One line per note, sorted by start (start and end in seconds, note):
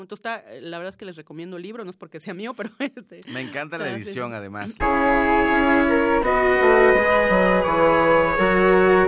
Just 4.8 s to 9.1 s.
4.80 5.50 C#3
4.80 6.22 E4
4.80 5.85 G#4
4.80 6.23 C#5
5.50 6.21 C#4
5.88 6.24 A#4
6.21 6.57 B3
6.21 6.95 F#4
6.21 8.37 B4
6.21 7.63 D#5
6.61 6.94 A3
6.94 7.29 G#3
6.94 8.38 G#4
7.29 7.65 F#3
7.63 8.36 E3
7.63 9.06 C#5
8.37 9.08 F#3
8.37 9.08 F#4
8.37 9.08 A#4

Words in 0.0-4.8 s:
Entonces, está, la verdad es que les recomiendo el libro, no es porque sea mío, pero... Este, Me encanta la edición, además.